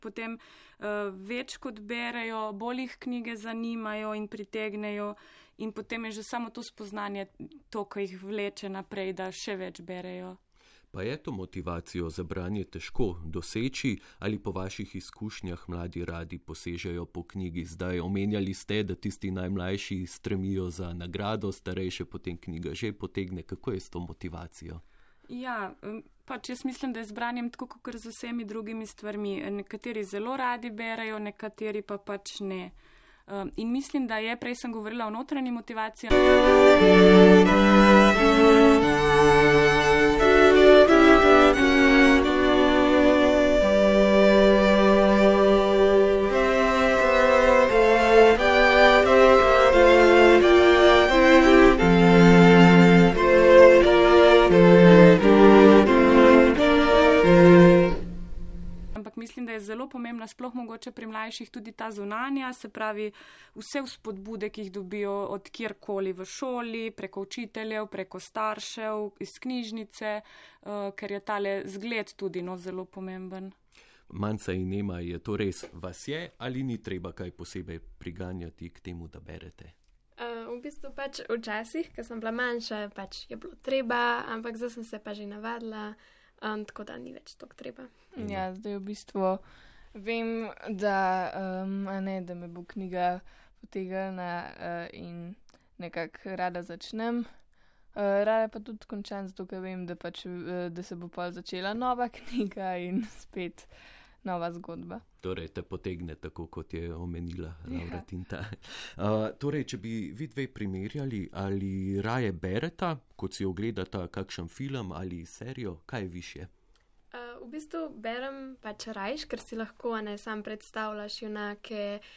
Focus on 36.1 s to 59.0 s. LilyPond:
<<
  \new Staff \with { instrumentName = "violin" } { \time 4/4 \tempo 4 = 88 d''2 e''2 | fis''2 e''8 d''8 e''4 | fis''4 d''2.~ | d''2. e''4~ |
e''4 f''4 g''4 e''4 | f''4 g''2 f''4~ | f''4 c''4 d''4 c''4 | ais'4 c''4 d''4 c''4 | }
  \new Staff \with { instrumentName = "violin" } { \time 4/4 fis'8 g'8 a'4 b'4 a'4~ | a'2. g'4 | fis'2. b'4~ | b'2. c''4~ |
c''2 d''4 c''4~ | c''4 d''4 c''8 g'8 a'4~ | a'4 c''4 ais'4 a'4 | g'4 f'4 ais'2 | }
  \new Staff \with { instrumentName = "viola" } { \time 4/4 d'2. cis'4 | d'2 fis'4 e'8 d'8 | cis'4 d'2 g'4~ | g'1~ |
g'4 a'4 g'2 | f'2 e'4 c'4~ | c'4 f'2~ f'8 dis'8 | d'4 c'4 d'8 dis'8 f'4 | }
  \new Staff \with { instrumentName = "cello" } { \time 4/4 b4 fis4 g4 a4 | d2 d'4 cis'8 b8 | ais4 b2 g4~ | g2. c'4 |
b4 a4 b4 c'8 ais8 | a4 ais4 c'4 f4~ | f4 a4 ais4 f4 | g4 a4 ais4 f4 | }
>>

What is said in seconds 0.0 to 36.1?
potem več kot berejo, bolj jih knjige zanimajo in pritegnejo in potem je že samo to spoznanje to, ko jih vleče naprej, da še več berejo. Pa je to motivacijo za branje težko doseči ali po vaših izkušnjah mladi radi posežejo po knjigi? Zdaj omenjali ste, da tisti najmlajši stremijo za nagrado, starejše potem knjiga že potegne. Kako je s to motivacijo? Ja, pač jaz mislim, da je z branjem tako kot z vsemi drugimi stvarmi. Nekateri zelo radi berajo, nekateri pa pač ne. Um, in mislim, da je, prej sem govorila o notranji motivaciji,